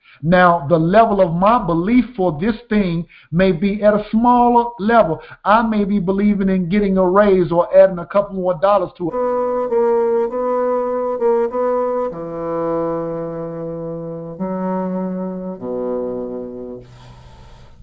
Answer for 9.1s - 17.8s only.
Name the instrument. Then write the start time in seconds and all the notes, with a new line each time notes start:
bassoon
9.10 B3
9.69 A#3
10.29 B3
11.18 A#3
11.50 B3
12.11 E3
14.37 F#3
15.58 B2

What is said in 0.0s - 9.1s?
Now, the level of my belief for this thing may be at a smaller level. I may be believing in getting a raise or adding a couple more dollars to